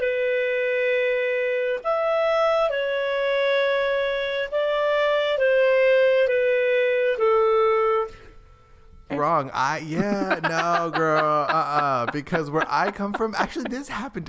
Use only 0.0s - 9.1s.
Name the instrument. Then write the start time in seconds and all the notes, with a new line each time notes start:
clarinet
0.00 B4
1.84 E5
2.70 C#5
4.51 D5
5.38 C5
6.27 B4
7.18 A4